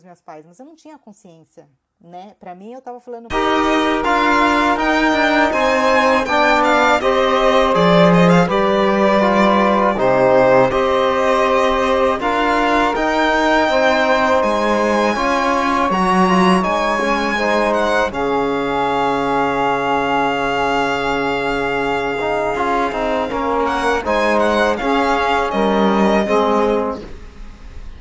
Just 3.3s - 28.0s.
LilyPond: <<
  \new Staff \with { instrumentName = "violin" } { \time 4/4 \tempo 4 = 81 dis''4 f''4 g''4 gis''4 | g''8 f''8 dis''4 d''8 dis''16 f''16 d''4~ | d''4 c''4 dis''2 | f''4 g''2 gis''4~ |
gis''4 ais''4 gis''4. fis''8 | f''1~ | f''2.~ f''8 fis''8 | gis''8 fis''8 f''4 dis''2 | }
  \new Staff \with { instrumentName = "saxophone" } { \time 4/4 ais'2. c''4 | d''4 c''2 b'4~ | b'4 g'4 c''2 | ais'2 c''2 |
cis''2. c''4 | gis'1~ | gis'2. ais'4 | c''4 gis'4 ais'4 gis'4 | }
  \new Staff \with { instrumentName = "trombone" } { \time 4/4 g'4 f'4 dis'2 | d'4 g'4 gis'4 g'4 | f'4 dis'4 g'2 | f'4 dis'2. |
f'4 fis'8 f'8 dis'8 cis'8 dis'4 | cis'1~ | cis'4. dis'8 f'8 dis'8 cis'4 | dis'4 cis'2 c'4 | }
  \new Staff \with { instrumentName = "cello" } { \time 4/4 dis'4 d'4 dis'8 d'8 c'4 | b4 c'4 f4 g4~ | g4 c4 c'2 | d'4 dis'4 c'4 gis4 |
cis'4 fis4 gis2 | cis1~ | cis2 cis'8 c'8 ais4 | gis4 cis'4 g4 gis4 | }
>>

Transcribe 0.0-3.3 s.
meus pais, mas eu não tinha consciência né? Para mim, eu estava falando